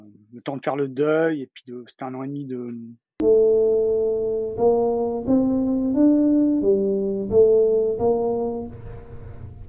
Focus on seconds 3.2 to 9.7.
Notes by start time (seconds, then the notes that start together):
3.20 A3
4.57 A#3
5.27 C4
5.94 D4
6.61 G3
7.30 A3
7.99 A#3